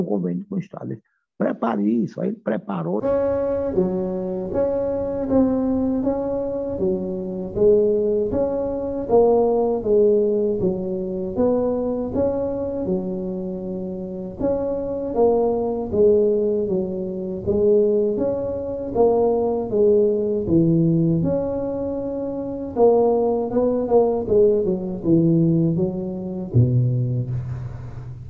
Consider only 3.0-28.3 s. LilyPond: \new Staff \with { instrumentName = "tuba" } { \time 4/4 \tempo 4 = 79 cis'4 fis4 cis'4 c'4 | cis'4 fis4 gis4 cis'4 | ais4 gis4 fis4 b4 | cis'4 fis2 cis'4 |
ais4 gis4 fis4 gis4 | cis'4 ais4 gis4 e4 | cis'2 ais4 b8 ais8 | gis8 fis8 e4 fis4 b,4 | }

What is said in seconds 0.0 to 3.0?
governo com o Estado. Prepare isso. Aí ele preparou,